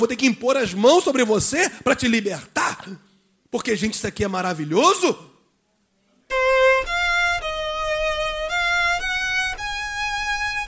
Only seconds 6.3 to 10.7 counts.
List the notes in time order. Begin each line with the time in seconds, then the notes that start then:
6.30 C5
6.86 F5
7.41 D#5
8.49 F5
9.00 F#5
9.58 G#5